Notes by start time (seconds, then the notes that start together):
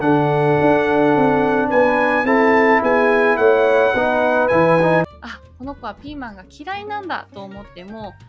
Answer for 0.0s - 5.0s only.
0.00 D3 D4 A4 F#5
0.60 D4
1.16 C4
1.69 B3 B4 G#5
2.23 C4 E4 A4 A5
2.81 B3 G#4 G#5
3.36 A3 C#5 F#5
3.93 B3 D#4 B4
4.47 E3 E4 G#5
4.81 D#4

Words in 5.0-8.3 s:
あ、この子はピーマンが嫌いなんだと思っても、